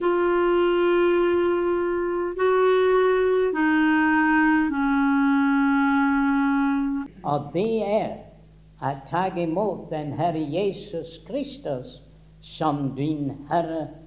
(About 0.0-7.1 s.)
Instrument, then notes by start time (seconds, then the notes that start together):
clarinet
0.01 F4
2.36 F#4
3.52 D#4
4.70 C#4